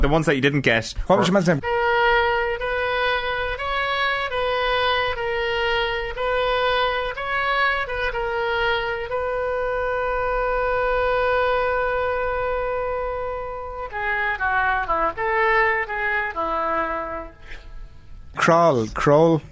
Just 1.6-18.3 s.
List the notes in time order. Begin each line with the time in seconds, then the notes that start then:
1.62 A#4
2.59 B4
3.58 C#5
4.30 B4
5.15 A#4
6.16 B4
7.16 C#5
7.87 B4
8.12 A#4
9.09 B4
13.91 G#4
14.38 F#4
14.86 E4
15.16 A4
15.87 G#4
16.34 E4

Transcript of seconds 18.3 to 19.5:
Kroll. Kroll.